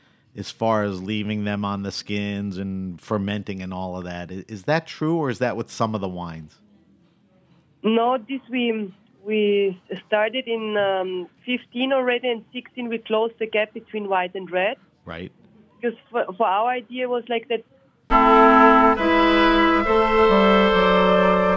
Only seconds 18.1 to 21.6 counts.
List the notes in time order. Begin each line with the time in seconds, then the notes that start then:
18.10 A3 C4 E4 A4
18.96 G#3 E4 B4 E5
19.84 A3 A4 C5
20.28 G3
20.70 F#3 D5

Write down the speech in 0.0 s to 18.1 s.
as far as leaving them on the skins and fermenting and all of that. Is that true, or is that with some of the wines? No, this we we started in um, 15 already, and 16 we closed the gap between white and red. Right. Because for, for our idea was like that.